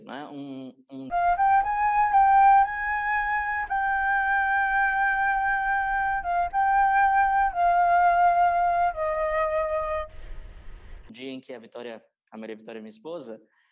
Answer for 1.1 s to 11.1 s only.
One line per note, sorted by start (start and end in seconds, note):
1.10 1.36 F5
1.37 1.62 G5
1.63 2.12 G#5
2.12 2.64 G5
2.64 3.66 G#5
3.68 6.23 G5
6.23 6.49 F5
6.52 7.52 G5
7.52 8.93 F5
8.93 10.09 D#5